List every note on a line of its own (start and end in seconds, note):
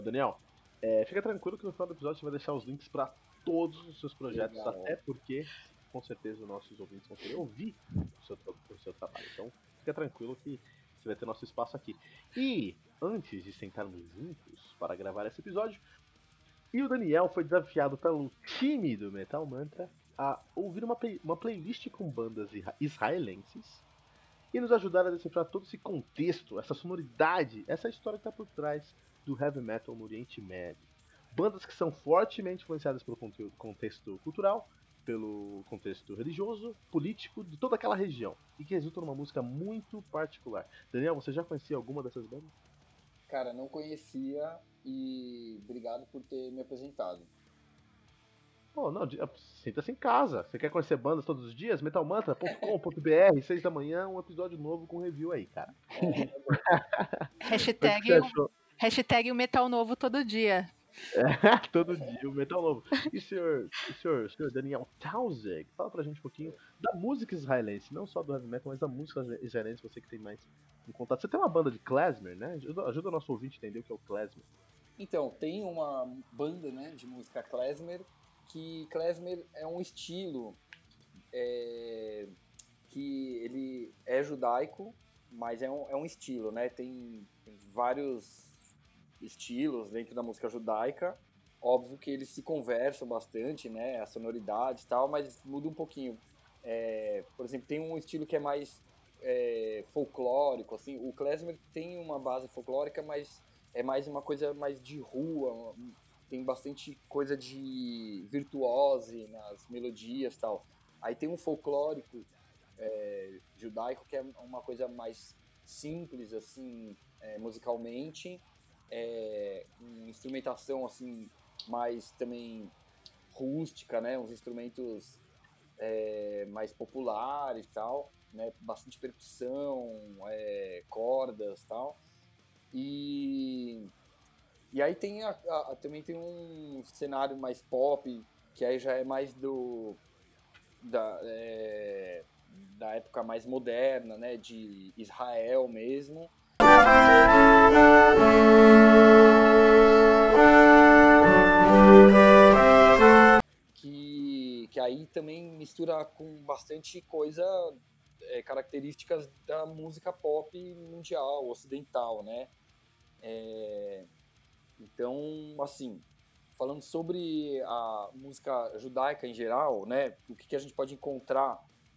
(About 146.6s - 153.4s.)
146.60 146.85 B3
146.60 146.82 D4
146.60 146.83 D5
146.60 146.76 G5
146.76 146.85 F5
146.85 147.29 C4
146.85 147.72 E4
146.85 147.06 C5
146.85 147.27 G5
147.06 147.28 A#4
147.27 147.70 C#4
147.27 151.67 A4
147.27 147.71 A5
147.70 148.14 D4
147.70 148.16 F#5
148.14 150.35 A3
148.14 150.33 C#4
148.14 150.37 E5
150.35 151.22 D4
150.35 152.10 D4
150.35 151.23 F#5
151.23 151.64 F#3
151.23 151.66 A5
151.64 152.52 G3
151.64 152.09 G4
151.64 152.12 B4
152.09 152.98 G4
152.09 152.52 B4
152.09 152.54 D5
152.52 152.97 C4
152.52 153.40 C5
152.52 152.97 E5
152.97 153.40 A3
152.97 153.40 A4
152.97 153.40 F#5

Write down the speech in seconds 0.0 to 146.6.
Daniel, é, fica tranquilo que no final do episódio você vai deixar os links para todos os seus projetos, Legal. até porque com certeza os nossos ouvintes vão querer ouvir o seu, o seu trabalho. Então, fica tranquilo que você vai ter nosso espaço aqui. E, antes de sentarmos juntos para gravar esse episódio, E o Daniel foi desafiado pelo time do Metal Mantra a ouvir uma, play uma playlist com bandas israelenses e nos ajudar a decifrar todo esse contexto, essa sonoridade, essa história que está por trás do heavy metal no Oriente Médio. Bandas que são fortemente influenciadas pelo contexto cultural, pelo contexto religioso, político de toda aquela região e que resultam numa música muito particular. Daniel, você já conhecia alguma dessas bandas? Cara, não conhecia e obrigado por ter me apresentado. Oh, não, sinta-se em casa. Você quer conhecer bandas todos os dias? metalmantra.com.br, 6 da manhã, um episódio novo com review aí, cara. É, hashtag, hashtag o metal novo todo dia. É, todo dia, o metal novo. E senhor, o senhor, o senhor Daniel Tausig, fala pra gente um pouquinho da música israelense, não só do heavy metal, mas da música israelense, você que tem mais em contato. Você tem uma banda de klezmer, né? Ajuda, ajuda o nosso ouvinte a entender o que é o klezmer. Então, tem uma banda né, de música klezmer, que klezmer é um estilo é, que ele é judaico, mas é um, é um estilo, né? Tem, vários estilos dentro da música judaica. Óbvio que eles se conversam bastante, né? A sonoridade e tal, mas muda um pouquinho. É, por exemplo, tem um estilo que é mais é, folclórico, assim. O klezmer tem uma base folclórica, mas é mais uma coisa mais de rua, tem bastante coisa de virtuose nas melodias tal. Aí tem um folclórico é, judaico que é uma coisa mais simples, assim, é, musicalmente, é, instrumentação, assim, mais também rústica, né? Uns instrumentos é, mais populares e tal, né? Bastante percussão, é, cordas tal. E, e aí tem a, a, também tem um cenário mais pop, que aí já é mais do da, é, da época mais moderna, né, de Israel mesmo,